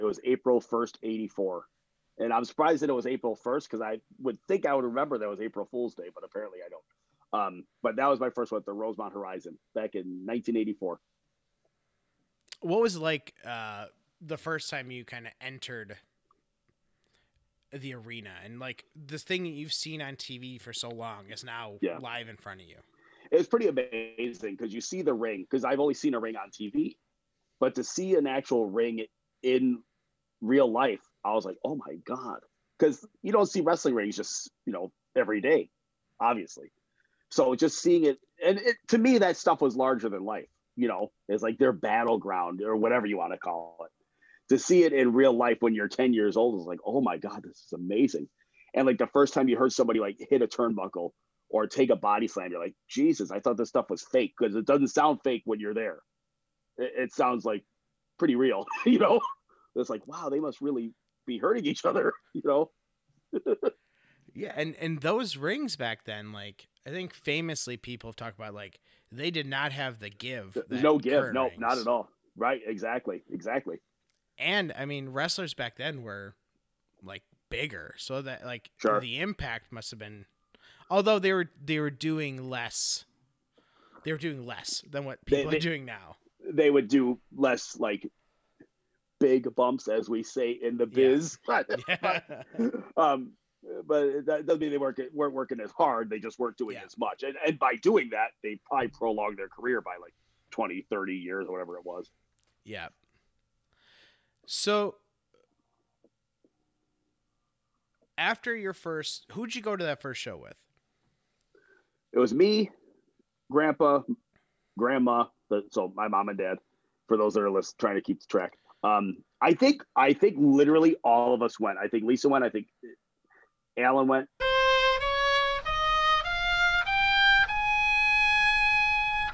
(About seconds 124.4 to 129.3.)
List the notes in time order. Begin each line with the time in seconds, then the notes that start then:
124.40 C5
125.00 C#5
125.65 D#5
126.24 F5
126.85 G5
127.48 G#5